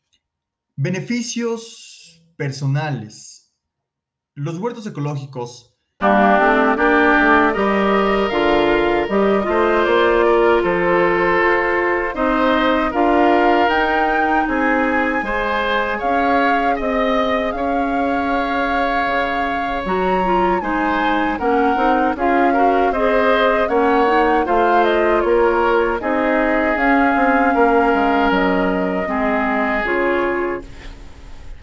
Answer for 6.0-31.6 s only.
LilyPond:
<<
  \new Staff \with { instrumentName = "flute" } { \time 4/4 \tempo 4 = 78 g'4 d''4 dis''4 f''4 | dis''4 d''4 c''2 | dis''4 f''4 g''4 gis''4~ | gis''4 f''4 dis''4 f''4~ |
f''2 ais''4 gis''4 | fis''4 f''4 dis''4 fis''4 | f''8 dis''8 cis''4 dis''4 f''4~ | f''4 dis''2 cis''4 | }
  \new Staff \with { instrumentName = "oboe" } { \time 4/4 d'4 g'4 ais'2~ | ais'8 c''4 ais'8 a'2 | c''4 ais'2 gis'4 | c''4 cis''4 dis''4 cis''4~ |
cis''2. c''4 | ais'4 gis'8 ais'8 c''4 cis''4 | c''4 ais'4 gis'2 | ais'2 gis'2 | }
  \new Staff \with { instrumentName = "clarinet" } { \time 4/4 ais8 c'8 d'4 g'4 f'4 | g'8 f'2.~ f'8 | dis'4 f'4 dis'2 | gis'1~ |
gis'2 fis'8 f'8 dis'4 | cis'8 dis'8 f'8 fis'8 gis'4 cis'8 dis'8 | f'2 dis'4 cis'4~ | cis'2 c'4 f'4 | }
  \new Staff \with { instrumentName = "bassoon" } { \time 4/4 g8 a8 ais8 a8 g4 d4 | g8 a8 ais4 f4 f'4 | c'4 d'4 dis'4 c'4 | gis4 cis'4 c'4 cis'4~ |
cis'4 cis4 fis4 gis4 | ais8 c'8 cis'4 c'4 ais4 | a4 ais4 c'4 cis'8 c'8 | ais8 gis8 fis4 gis4 cis4 | }
>>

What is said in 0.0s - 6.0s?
beneficios personales. Los huertos ecológicos